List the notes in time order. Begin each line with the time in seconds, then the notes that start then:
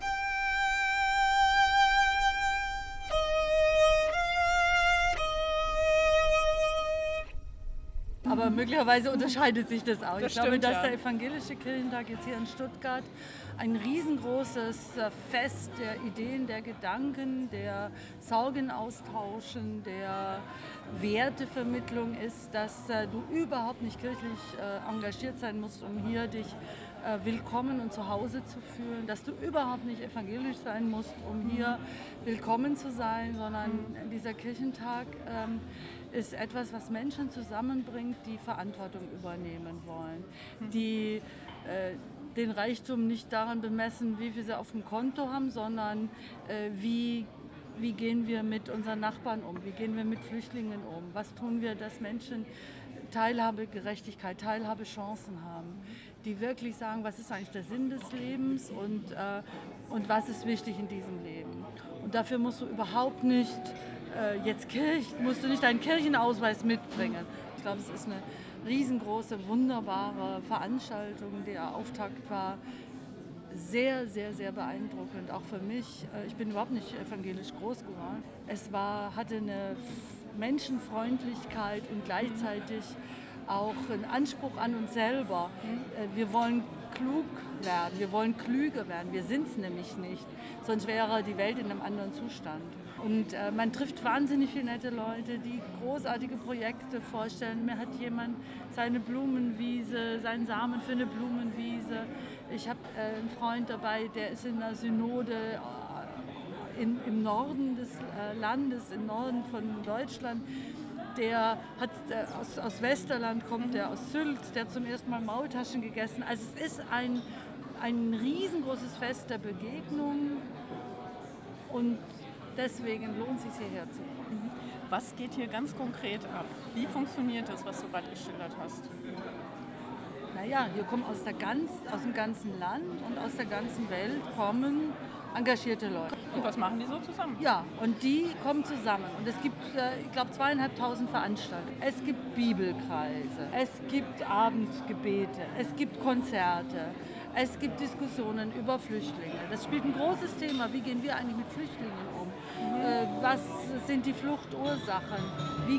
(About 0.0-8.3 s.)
0.00 G5
3.10 D#5
4.12 F5
5.17 D#5